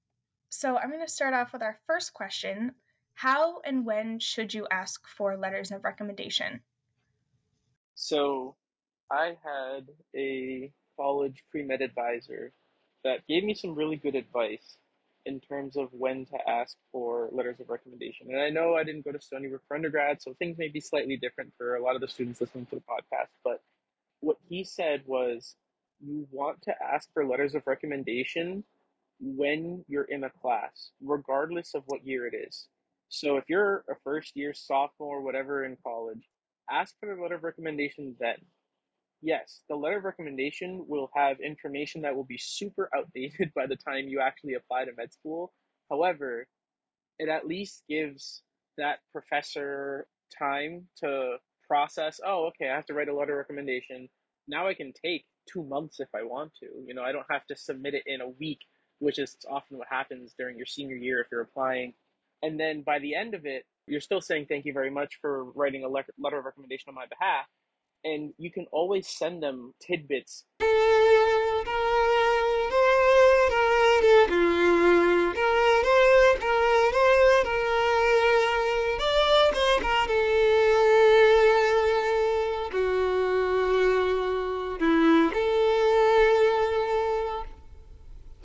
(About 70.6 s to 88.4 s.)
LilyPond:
\new Staff \with { instrumentName = "violin" } { \time 4/4 \tempo 4 = 114 a'2 ais'2 | c''4. ais'4 a'8 f'4~ | f'4 ais'4 c''4 ais'4 | c''4 ais'2. |
d''4 c''8 ais'8 a'2~ | a'2. fis'4~ | fis'2. e'4 | a'1 | }